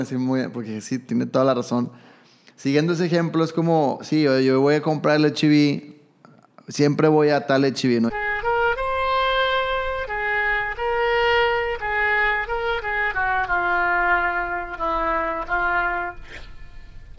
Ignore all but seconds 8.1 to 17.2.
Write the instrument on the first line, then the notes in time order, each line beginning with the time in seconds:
oboe
8.10 G#4
8.42 A#4
8.76 C5
10.08 G#4
10.77 A#4
11.80 G#4
12.48 A#4
12.82 G#4
13.14 F#4
13.47 F4
14.77 E4
15.47 F4